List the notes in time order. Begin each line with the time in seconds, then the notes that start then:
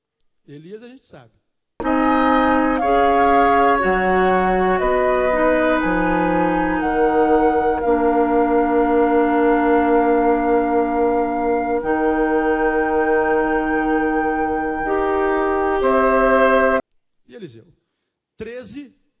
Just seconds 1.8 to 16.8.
1.80 C4 D#4 D#5 G#5
2.77 C#4 G#4 C#5 F5
3.79 F#3 F#4 F#5
4.78 B3 B4 D#5
5.32 D#4
5.80 F3 G#5
6.77 D#3 A#4 F#5
7.80 A#3 D4 F5
11.81 D#3 D#4 G5
14.83 D#4 G4
15.81 C4 C5 E5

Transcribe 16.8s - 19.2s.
E Eliseu? 13,